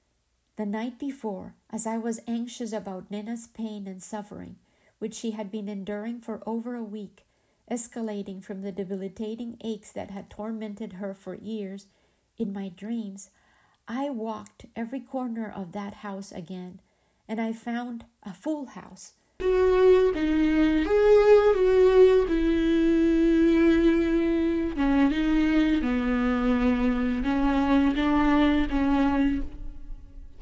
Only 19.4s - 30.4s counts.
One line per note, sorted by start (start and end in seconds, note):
19.40 20.11 F#4
20.14 20.85 D#4
20.85 21.54 G#4
21.54 22.25 F#4
22.27 24.76 E4
24.76 25.10 C#4
25.10 25.81 D#4
25.81 27.23 B3
27.23 27.95 C#4
27.95 28.67 D4
28.70 29.41 C#4